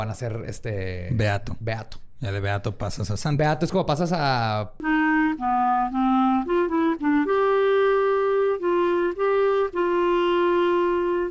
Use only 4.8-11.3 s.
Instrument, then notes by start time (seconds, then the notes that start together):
clarinet
4.80 D#4
5.37 B3
5.90 C4
6.45 F4
6.68 E4
7.00 D4
7.25 G4
8.59 F4
9.15 G4
9.73 F4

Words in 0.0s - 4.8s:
van a hacer este Beato. Beato. Ya de Beato pasas a Santo. Beato es como pasas a